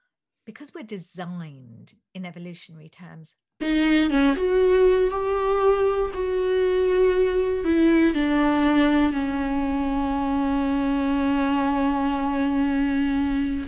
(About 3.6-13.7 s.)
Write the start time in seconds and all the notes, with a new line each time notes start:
3.61 D#4
4.10 C#4
4.36 F#4
5.10 G4
6.13 F#4
7.64 E4
8.14 D4
9.12 C#4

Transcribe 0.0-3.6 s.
because we're designed in evolutionary terms